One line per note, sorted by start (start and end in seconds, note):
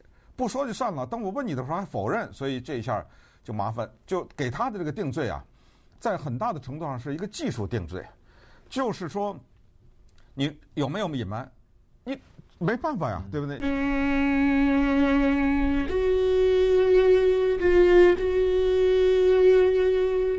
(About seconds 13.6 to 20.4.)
13.60 15.86 C#4
15.89 17.59 F#4
17.59 18.15 F4
18.17 20.38 F#4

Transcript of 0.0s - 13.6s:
不说就算了。当我问你的时候还否认，所以这一下就麻烦，就给他的这个定罪啊，在很大的程度上是一个技术定罪，就是说你有没有隐瞒？你没办法呀，对不对？